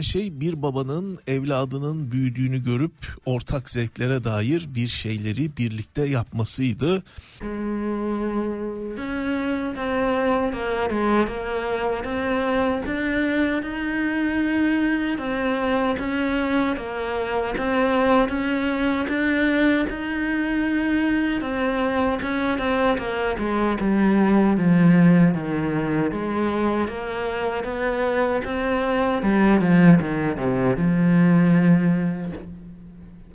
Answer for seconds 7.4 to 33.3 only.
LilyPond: \new Staff \with { instrumentName = "cello" } { \time 4/4 \tempo 4 = 77 gis2 cis'4 c'4 | ais8 gis8 ais4 c'4 d'4 | dis'2 c'4 cis'4 | ais4 c'4 cis'4 d'4 |
dis'2 c'4 cis'8 c'8 | ais8 gis8 g4 f4 dis4 | gis4 ais4 b4 c'4 | g8 f8 dis8 c8 f2 | }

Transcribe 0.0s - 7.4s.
şey bir babanın evladının büyüdüğünü görüp ortak zevklere dair bir şeyleri birlikte yapmasıydı.